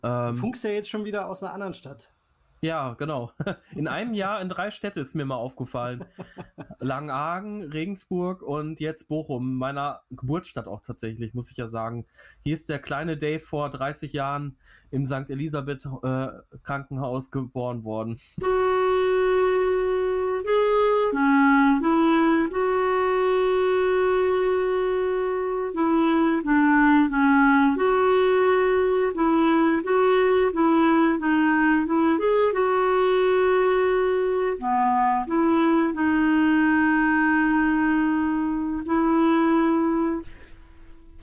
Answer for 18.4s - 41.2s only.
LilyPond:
\new Staff \with { instrumentName = "clarinet" } { \time 4/4 \tempo 4 = 88 fis'2. gis'4 | cis'4 e'4 fis'2~ | fis'2~ fis'8. e'4 d'16~ | d'8. cis'4 fis'2 e'16~ |
e'8. fis'4 e'4 dis'4 e'16~ | e'16 gis'8 fis'2. b16~ | b8. e'4 dis'2~ dis'16~ | dis'2 e'2 | }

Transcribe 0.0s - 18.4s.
Ähm, du funkst ja jetzt schon wieder aus einer anderen Stadt. Ja, genau. In einem Jahr in drei Städte ist mir mal aufgefallen. Langenhagen, Regensburg und jetzt Bochum, meiner Geburtsstadt auch tatsächlich, muss ich ja sagen. Hier ist der kleine Dave vor 30 Jahren im St. Elisabeth äh, Krankenhaus geboren worden.